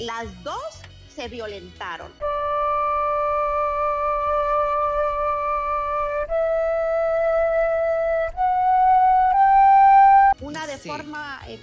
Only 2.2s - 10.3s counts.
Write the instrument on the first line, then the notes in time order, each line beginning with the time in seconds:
flute
2.20 D5
6.27 E5
8.33 F#5
9.33 G5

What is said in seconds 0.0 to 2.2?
las dos se violentaron,